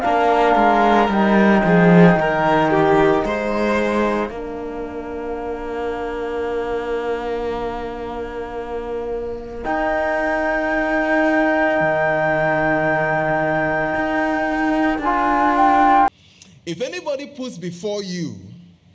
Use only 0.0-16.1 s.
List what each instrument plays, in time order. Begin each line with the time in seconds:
0.00 cello A#3, trombone D4, violin A#4, flute F5
0.55 cello G#3
1.08 cello G3, trombone D#4, flute G5
1.64 cello F3, violin G#4
2.15 cello D#3, violin A#4
2.71 violin G4
3.23 cello G#3, violin C5, flute F5
4.29 cello A#3, trombone D4, violin A#4
9.64 trombone D#4, cello D#4, flute G5
11.80 cello D#3
13.95 cello D#4
14.98 cello D4, flute G#5
15.04 trombone F4
15.56 flute G5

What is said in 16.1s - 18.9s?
If anybody puts before you